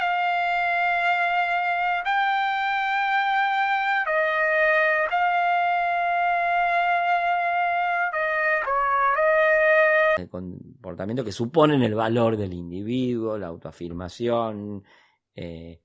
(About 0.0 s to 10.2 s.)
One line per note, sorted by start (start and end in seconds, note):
0.00 2.03 F5
2.05 4.05 G5
4.05 5.07 D#5
5.10 8.12 F5
8.12 8.63 D#5
8.65 9.16 C#5
9.16 10.17 D#5